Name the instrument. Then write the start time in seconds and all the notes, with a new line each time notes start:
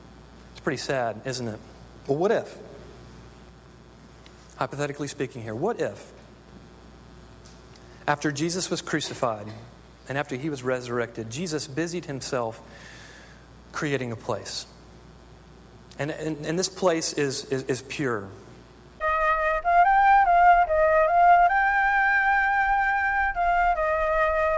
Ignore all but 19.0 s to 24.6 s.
flute
19.00 D#5
19.64 F5
19.84 G5
20.25 F5
20.66 D#5
21.07 F5
21.48 G5
23.34 F5
23.75 D#5